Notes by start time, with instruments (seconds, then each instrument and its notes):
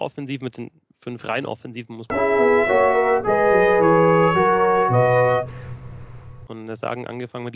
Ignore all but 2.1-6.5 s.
2.10 tuba C#4, trombone E4, horn G#4, trumpet E5
2.38 tuba B3
2.66 tuba A#3, trombone F#4, horn C#5
2.93 horn A#4
3.23 tuba G#3, trombone G#4, horn B4, trumpet D#5
3.51 tuba F#3
3.78 tuba E3, trumpet C#5
4.34 tuba F#3, trombone F#4, horn A#4
4.89 tuba B2, horn B4, trumpet D#5